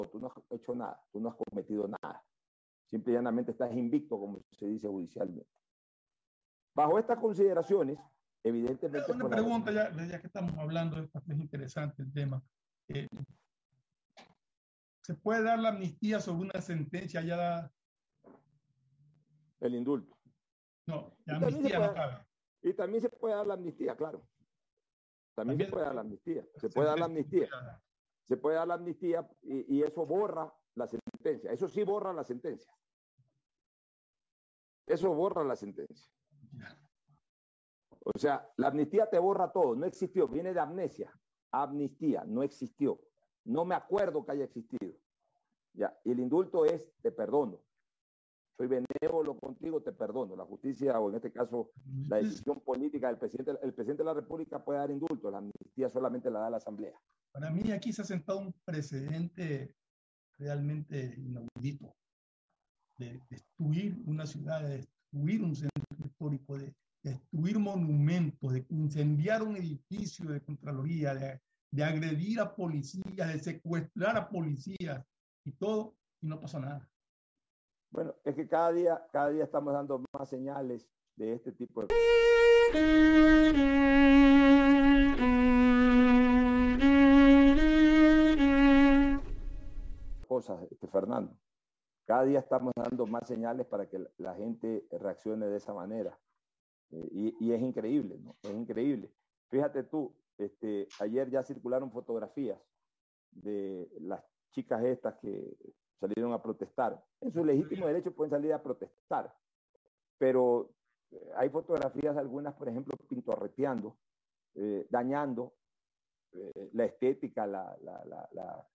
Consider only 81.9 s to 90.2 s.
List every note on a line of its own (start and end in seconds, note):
81.90 82.71 A#4
82.73 83.53 D#4
83.53 85.15 C#4
85.18 86.79 B3
86.79 87.56 C#4
87.56 88.37 D#4
88.37 89.18 C#4